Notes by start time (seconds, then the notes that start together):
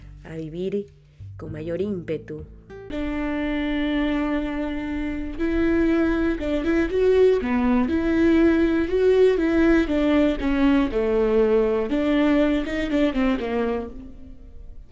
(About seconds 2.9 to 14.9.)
2.90 D4
5.38 E4
6.39 D4
6.64 E4
6.90 F#4
7.41 B3
7.88 E4
8.88 F#4
9.37 E4
9.87 D4
10.40 C#4
10.91 A3
11.89 D4
12.65 D#4
12.90 D4
13.13 C4
13.39 A#3